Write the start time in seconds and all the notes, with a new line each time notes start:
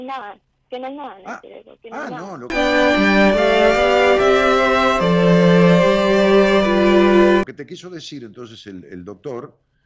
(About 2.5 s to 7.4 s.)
2.50 B3 D4 D5 G5
2.96 G3
3.33 A3 G4 F5
3.74 B3
4.19 C4 E5
4.57 C5
4.99 F3 A4 D5
5.79 G3 G4
6.62 F4 B4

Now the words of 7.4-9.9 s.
que te quiso decir entonces el, el doctor,